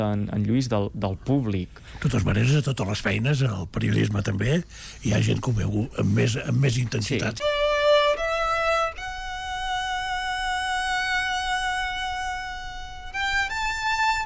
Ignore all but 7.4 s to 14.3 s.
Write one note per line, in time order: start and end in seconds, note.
7.40 8.16 D5
8.16 8.92 E5
8.97 13.12 F#5
13.12 13.49 G5
13.49 14.25 A5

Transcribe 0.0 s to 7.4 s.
en, en Lluís, del, del públic de totes maneres, a totes les feines el periodisme també, hi ha gent que ho veu amb més, amb més intensitat